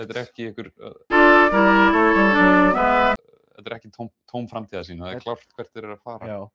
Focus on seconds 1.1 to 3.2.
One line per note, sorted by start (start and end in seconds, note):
1.10 1.51 D4
1.10 1.50 F4
1.10 1.50 A4
1.10 1.93 D5
1.51 1.92 G3
1.51 2.31 E4
1.51 1.91 A#4
1.91 2.13 A3
1.91 2.74 A4
1.91 2.34 C#5
2.14 2.35 G3
2.31 2.72 D4
2.31 2.74 D5
2.38 2.75 F#3
2.72 3.16 G#3
2.72 3.13 B3
2.72 3.16 B4
2.72 3.16 E5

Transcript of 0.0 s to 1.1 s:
Þetta er ekki ykkur,